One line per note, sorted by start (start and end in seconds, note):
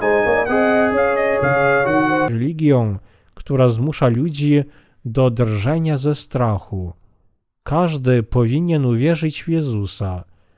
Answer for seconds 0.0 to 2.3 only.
0.00 0.23 G#3
0.00 0.46 D#4
0.00 0.23 C5
0.00 0.45 G#5
0.25 0.48 A#3
0.25 0.35 C#5
0.35 0.46 D5
0.45 0.91 C4
0.45 1.84 G#4
0.45 0.92 D#5
0.45 0.91 F#5
0.91 1.37 C#4
0.91 2.06 C#5
0.91 1.15 F5
1.15 1.38 D#5
1.41 1.85 C#3
1.41 1.86 F5
1.84 2.28 D#3
1.84 2.28 F#4
1.84 2.28 F#5
2.09 2.28 C5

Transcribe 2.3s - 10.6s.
religią, która zmusza ludzi do drżenia ze strachu. Każdy powinien uwierzyć w Jezusa.